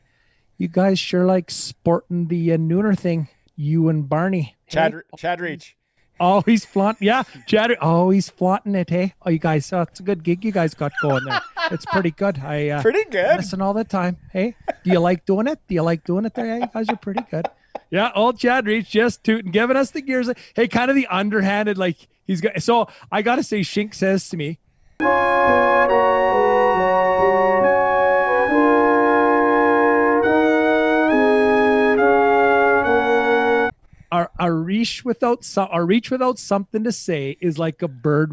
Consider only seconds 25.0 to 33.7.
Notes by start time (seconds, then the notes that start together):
25.00 C#4 F4 C#5 G#5
25.46 B3
25.88 A#3 F#4 A#5
26.31 G#3 B4
26.74 F#3 C#5
27.18 G3
27.60 C#4 G#5
28.27 B4
28.48 D4 F4 A#4
30.22 D#4 F#5
31.09 C4 G#4 G#5
31.97 C#4 F5
32.84 A#3 A#4 F#5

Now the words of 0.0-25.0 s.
you guys sure like sporting the uh, Nooner thing, you and Barney. Chad, Hey? Chad Reach. Oh, he's flaunting. Yeah, Chad. Oh, he's flaunting it. Hey, oh, you guys, uh, it's a good gig you guys got going there. It's pretty good. I uh, Pretty good. listen all the time. Hey, do you like doing it? Do you like doing it there? Yeah, you guys are pretty good. Yeah, old Chad Reach just tooting, giving us the gears. Hey, kind of the underhanded, like he's got. So I got to say, Shink says to me,